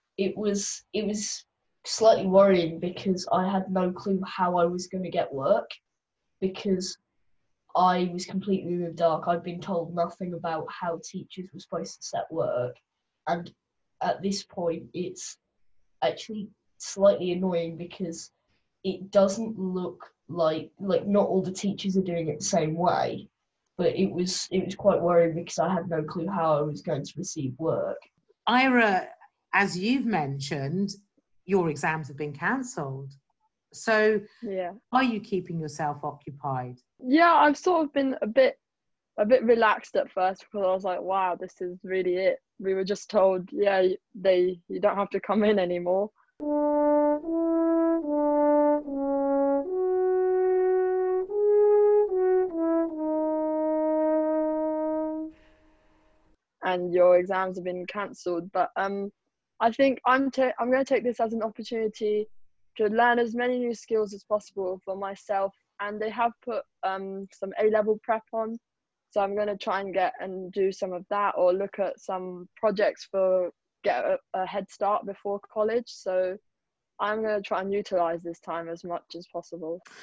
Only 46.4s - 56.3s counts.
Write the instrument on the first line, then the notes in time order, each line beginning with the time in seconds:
horn
46.40 D4
47.23 E4
48.01 D4
48.85 C#4
49.64 F#4
51.29 G#4
52.08 F#4
52.49 E4
52.88 D#4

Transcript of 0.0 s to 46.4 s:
it was it was slightly worrying because I had no clue how I was going to get work because I was completely in the dark. I'd been told nothing about how teachers were supposed to set work, and at this point, it's actually slightly annoying because it doesn't look like like not all the teachers are doing it the same way but it was it was quite worrying because I had no clue how I was going to receive work. Ira, as you've mentioned, your exams have been cancelled. So yeah, are you keeping yourself occupied? Yeah, I've sort of been a bit a bit relaxed at first because I was like, wow, this is really it. We were just told, yeah, they you don't have to come in anymore,